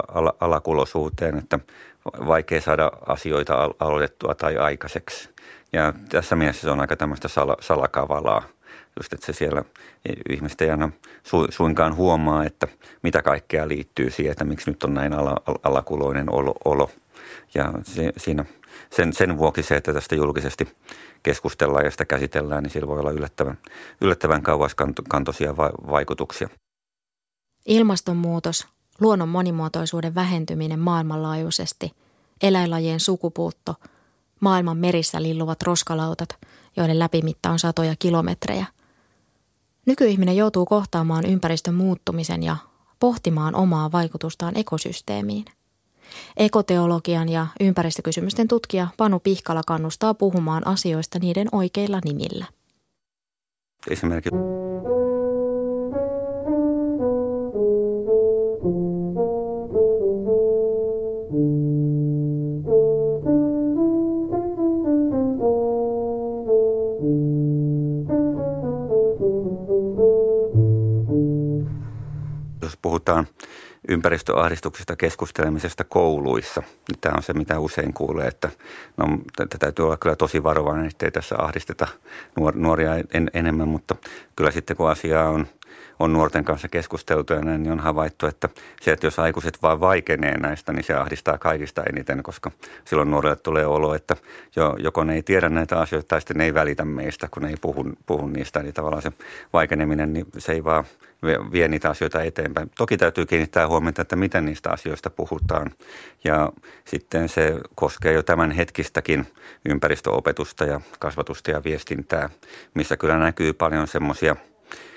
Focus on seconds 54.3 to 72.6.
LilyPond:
\new Staff \with { instrumentName = "tuba" } { \time 4/4 \tempo 4 = 111 fis4 b2 cis'4 | d'4 b4 gis4 a4 | f4 ais4 a8 g8 a4~ | a4 d2~ d8 a8~ |
a8 d'4 e'4 f'8 e'8 d'8 | c'8 ais2 a4 d8~ | d4. d'8 cis'8 b8 a8 g8 | fis8 g8 a4 a,4 d4 | }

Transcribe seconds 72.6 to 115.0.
jos puhutaan ympäristöahdistuksesta keskustelemisesta kouluissa, niin tämä on se, mitä usein kuulee, että no, tätä täytyy olla kyllä tosi varovainen, ettei tässä ahdisteta nuoria en, enemmän, mutta kyllä sitten kun asiaa on on nuorten kanssa keskusteltu ja näin, niin on havaittu, että se, että jos aikuiset vaan vaikenee näistä, niin se ahdistaa kaikista eniten, koska silloin nuorelle tulee olo, että jo, joko ne ei tiedä näitä asioita tai sitten ne ei välitä meistä, kun ne ei puhu, puhu niistä. Eli tavallaan se vaikeneminen, niin se ei vaan vie niitä asioita eteenpäin. Toki täytyy kiinnittää huomiota, että miten niistä asioista puhutaan. Ja sitten se koskee jo tämän hetkistäkin ympäristöopetusta ja kasvatusta ja viestintää, missä kyllä näkyy paljon semmoisia–